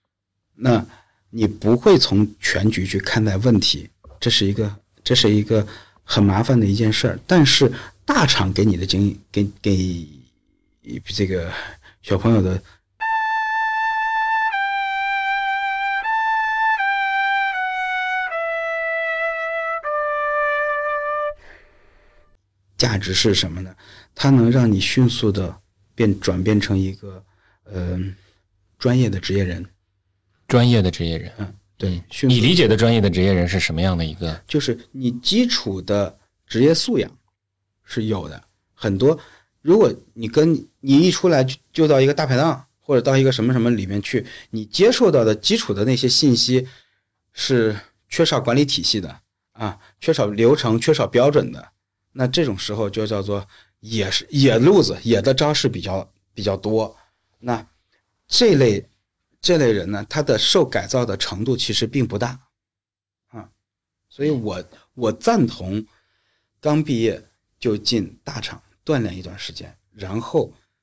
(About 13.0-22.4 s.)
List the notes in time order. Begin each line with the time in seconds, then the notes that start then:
13.00 A5
14.51 G5
16.03 A5
16.78 G5
17.53 F#5
18.30 E5
19.84 D5